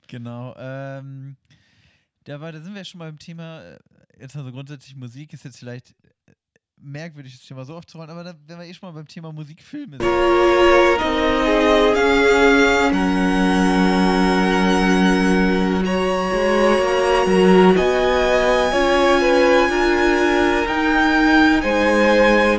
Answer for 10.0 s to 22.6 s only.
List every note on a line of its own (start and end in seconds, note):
10.00 11.00 A#3
10.00 10.97 F4
10.00 11.45 A#4
10.00 10.98 C#5
10.98 11.96 C4
10.98 11.93 D#4
10.98 11.94 D#5
11.45 12.90 G#4
11.93 15.80 C#4
11.93 12.91 C#4
11.93 12.91 F5
12.91 16.30 F#3
12.91 15.83 A#4
12.91 15.83 F#5
15.80 18.70 F#4
15.80 17.27 C#5
15.80 17.76 A#5
16.32 16.78 G#3
16.78 17.26 A#3
17.26 17.74 F#3
17.26 17.75 A#4
17.75 18.72 B3
17.75 18.72 D#5
17.75 20.67 G#5
18.71 19.69 C#4
18.71 20.65 F4
18.71 19.20 C#5
19.20 19.69 B4
19.69 20.65 D4
19.69 21.62 A#4
20.66 21.63 D#4
20.66 22.58 D#4
20.66 21.61 G5
21.61 22.58 G#3
21.61 22.58 C5
21.61 22.58 G#5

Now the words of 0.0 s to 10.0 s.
Genau. Ähm, da, war, da sind wir schon beim Thema, äh, jetzt also grundsätzlich Musik ist jetzt vielleicht äh, merkwürdig, das Thema so aufzurollen, aber da, wenn wir eh schon mal beim Thema Musikfilme